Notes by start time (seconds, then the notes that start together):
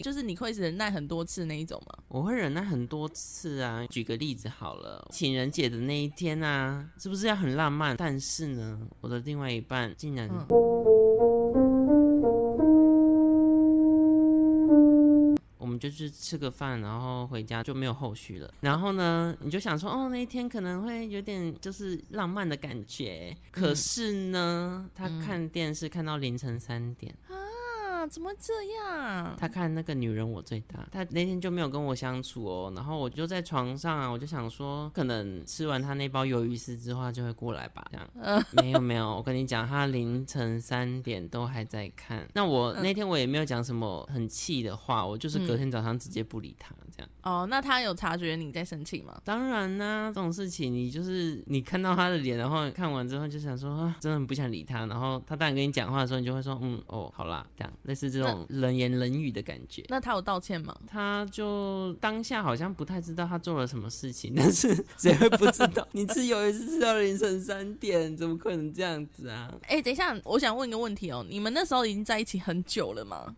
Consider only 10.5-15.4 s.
10.50 A#3
10.84 A3
11.18 A#3
11.53 C4
11.87 D4
12.23 A#3
12.58 D#4
14.67 D4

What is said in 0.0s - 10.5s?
就是你会忍耐很多次那一种吗？我会忍耐很多次啊。举个例子好了，情人节的那一天啊，是不是要很浪漫？但是呢，我的另外一半竟然。